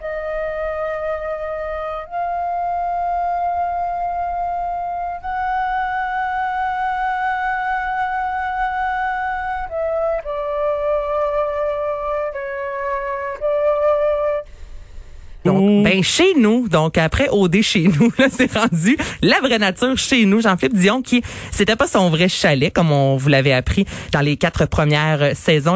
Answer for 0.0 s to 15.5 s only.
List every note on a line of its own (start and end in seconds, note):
0.00 2.05 D#5
2.05 5.21 F5
5.21 9.68 F#5
9.68 10.21 E5
10.23 12.33 D5
12.33 13.38 C#5
13.39 14.44 D5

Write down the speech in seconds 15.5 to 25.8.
Donc, ben chez nous. Donc après OD chez nous, là c'est rendu la vraie nature chez nous. Jean-Philippe Dion qui c'était pas son vrai chalet comme on vous l'avait appris dans les quatre premières saisons